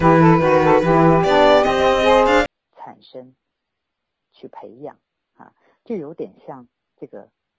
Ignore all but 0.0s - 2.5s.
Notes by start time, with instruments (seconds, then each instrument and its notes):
0.00 cello E3, saxophone E4 G4, violin B4
0.19 saxophone A4
0.40 cello D#3, saxophone F#4 B4
0.64 saxophone A4
0.82 cello E3, saxophone E4 G4
1.23 cello B3, saxophone D4, violin D5
1.63 saxophone C4, cello C4, violin D#5
2.02 saxophone G#4 C5
2.26 cello D4, violin F5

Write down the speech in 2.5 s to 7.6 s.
产生、去培养啊，就有点像这个，